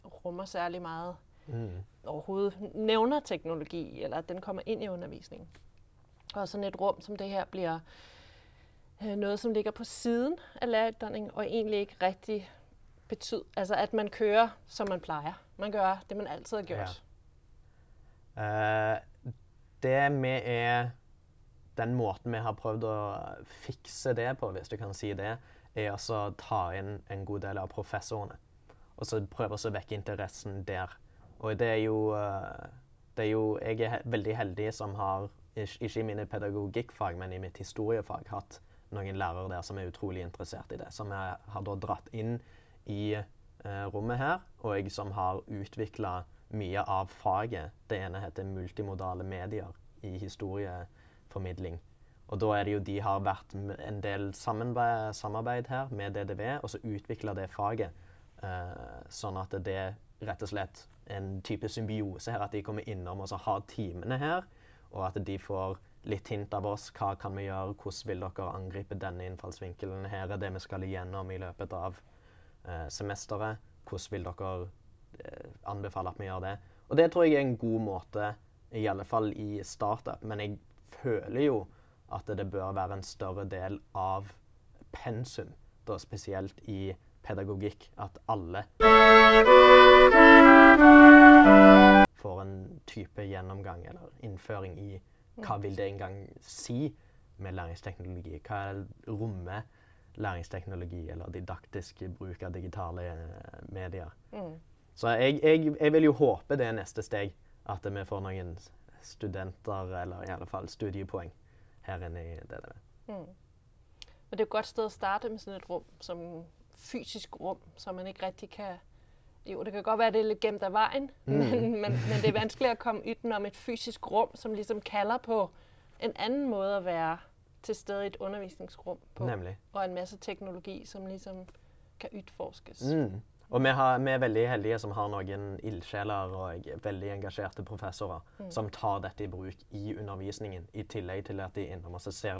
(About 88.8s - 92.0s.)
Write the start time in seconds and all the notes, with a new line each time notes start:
88.80 A3 A4 C#5 E5
89.44 B3 F#4 B4 D5
90.10 C#4 E4 A4 E5
90.44 G4
90.75 D4 F#4 F#5
91.44 G3 B4 E5
91.75 F#5
91.92 G5